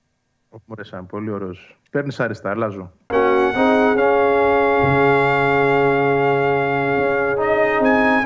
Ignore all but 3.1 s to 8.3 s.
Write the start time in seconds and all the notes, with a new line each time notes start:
3.10 A#3 C#4 F#4 F#5
3.54 C4 D#4 G#4
3.94 C#4 F5
4.82 C#3
6.97 C#4
7.37 D#4 D#5
7.80 C4 G#5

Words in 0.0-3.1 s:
Ο Μωρεσάν, πολύ ωραίος. Παίρνεις αριστα, αλλάζω.